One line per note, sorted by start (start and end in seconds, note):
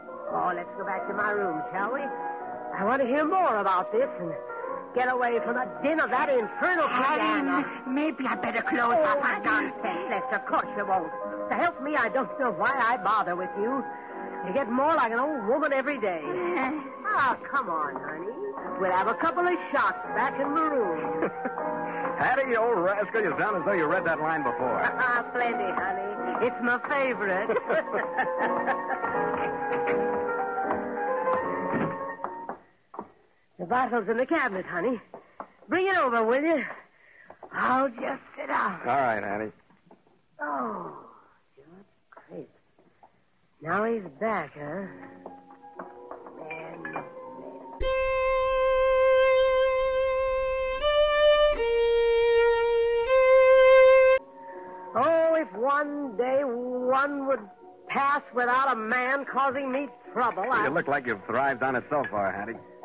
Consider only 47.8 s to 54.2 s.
47.81 50.80 C5
50.80 51.55 D5
51.56 53.06 A#4
53.06 54.18 C5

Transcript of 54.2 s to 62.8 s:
Oh, if one day one would pass without a man causing me trouble, I... You look like you've thrived on it so far, Hattie.